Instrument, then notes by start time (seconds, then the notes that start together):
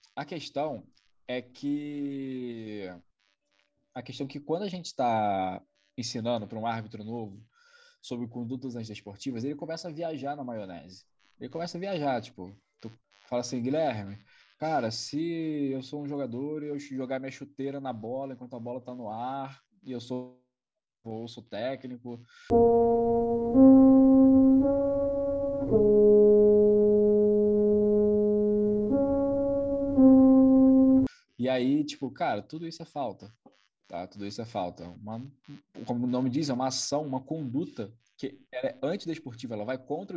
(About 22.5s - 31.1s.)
tuba
22.50 A#3
23.53 C4
24.60 C#4
25.71 G#3
28.89 C#4
29.95 C4